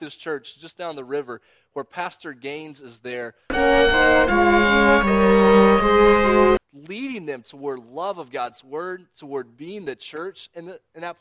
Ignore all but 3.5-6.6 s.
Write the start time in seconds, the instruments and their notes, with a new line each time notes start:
3.50 cello A#3, horn C#4, viola A#4, oboe F#5
3.91 horn D#4, viola C5
4.26 cello G#3, horn F4, viola C#5, oboe F5
4.65 horn C#4
5.01 cello G3, horn A#4, oboe D#5
5.79 cello G#3, horn G#4, viola C5
6.23 horn F#4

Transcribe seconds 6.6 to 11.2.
leading them toward love of God's word, toward being the church in, the, in that